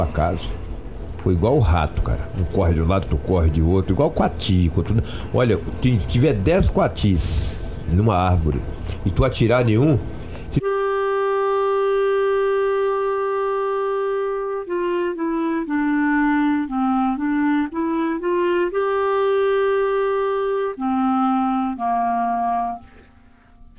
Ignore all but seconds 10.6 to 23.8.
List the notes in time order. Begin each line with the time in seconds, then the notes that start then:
10.60 G4
14.66 F4
15.15 E4
15.66 D4
16.67 C4
17.16 D4
17.71 E4
18.19 F4
18.71 G4
20.76 C4
21.76 A#3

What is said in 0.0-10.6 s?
a casa, foi igual o rato, cara. Um corre de um lado, tu corre de outro, igual coati. quando- Olha, se tiver 10 coatis numa árvore e tu atirar nenhum, se